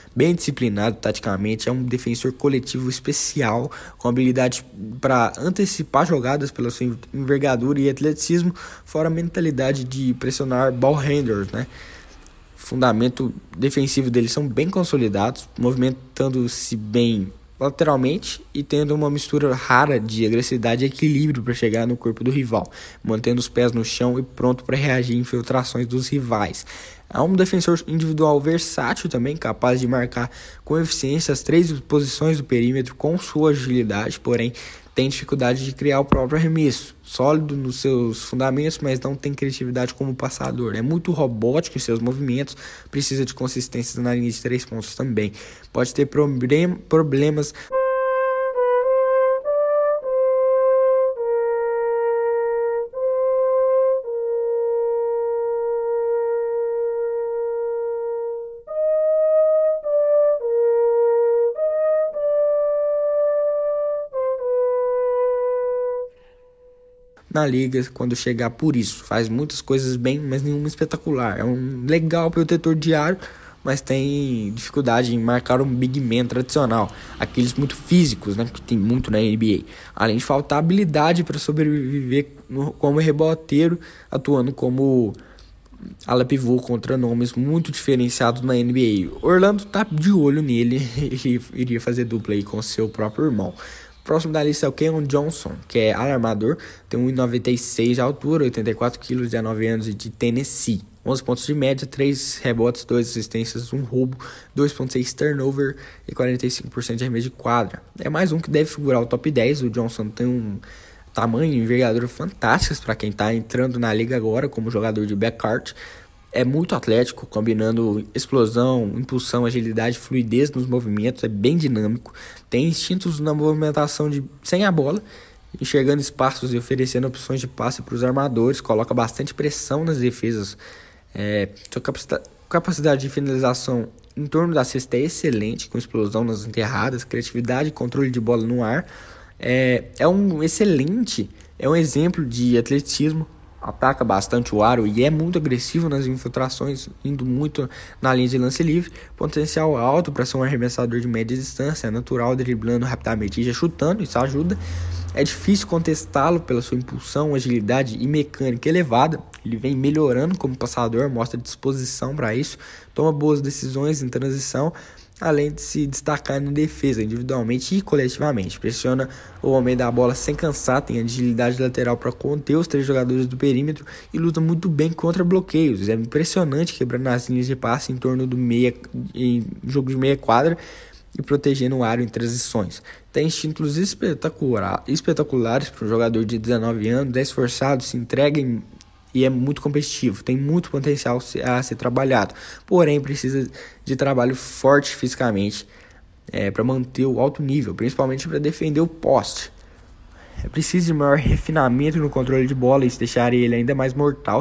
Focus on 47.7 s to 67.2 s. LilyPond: \new Staff \with { instrumentName = "horn" } { \time 4/4 \tempo 4 = 104 c''4. b'8 c''4 d''4 | c''2 ais'2~ | ais'4 c''2 ais'4~ | ais'1~ |
ais'2. dis''4~ | dis''4 d''4 ais'2 | dis''4 d''2.~ | d''8 c''8 b'2. | }